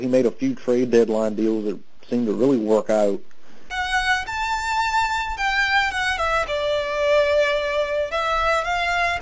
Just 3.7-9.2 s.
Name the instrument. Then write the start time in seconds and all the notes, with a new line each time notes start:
violin
3.70 F#5
4.27 A5
5.37 G5
5.91 F#5
6.17 E5
6.47 D5
8.11 E5
8.64 F5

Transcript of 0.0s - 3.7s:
He made a few trade deadline deals that seemed to really work out.